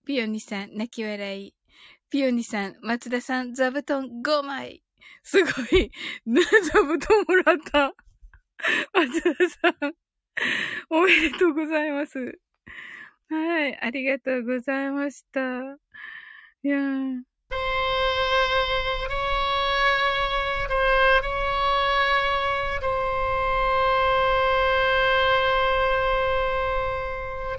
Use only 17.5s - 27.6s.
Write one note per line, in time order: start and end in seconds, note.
17.51 19.09 C5
19.09 20.68 C#5
20.69 21.22 C5
21.22 22.81 C#5
22.81 27.58 C5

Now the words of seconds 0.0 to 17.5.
ピオニさん、泣き笑い。ピオニさん、松田さん、座布団5枚。すごい。座布団もらった。松田さん、おめでとうございます。はい、ありがとうございました。いやー。